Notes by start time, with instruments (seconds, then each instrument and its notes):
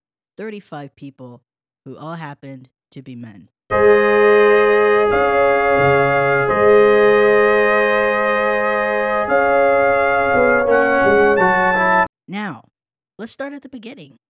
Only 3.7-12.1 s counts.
3.70 tuba G#3, trombone G#4, horn C5, trumpet D#5
5.09 tuba C#4, horn C#5, trumpet F5
5.78 tuba C#3
6.47 tuba G#3, horn C5, trumpet D#5
9.27 tuba C#4, horn C#5, trumpet F5
10.34 tuba B3
10.65 tuba A#3, trombone C#4, trumpet F#5
11.04 tuba G#3
11.36 tuba F#3, trombone F#4, trumpet A5
11.75 trombone E4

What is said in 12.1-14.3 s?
Now, let's start at the beginning.